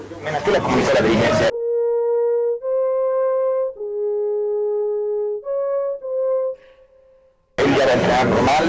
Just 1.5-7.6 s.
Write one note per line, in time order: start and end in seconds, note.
1.50 2.61 A#4
2.61 3.73 C5
3.76 5.43 G#4
5.43 5.99 C#5
6.01 6.57 C5